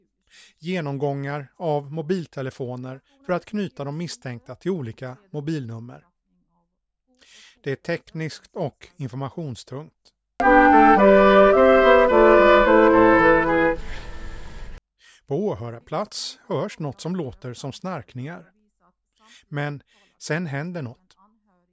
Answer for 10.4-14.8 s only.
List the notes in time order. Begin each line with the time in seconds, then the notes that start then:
10.40 B3 D4 G4 G5
10.71 A3 A4
10.94 G3 G4 B4 D5
11.52 C4 C5 E5
11.83 B3
12.07 A3 F4 B4 D5
12.38 G#3
12.63 A3 E4 C5
12.92 A2 A4
13.18 E3 B4
13.46 G#4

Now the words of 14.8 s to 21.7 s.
På åhörarplats hörs något som låter som snarkningar. Men sen händer något.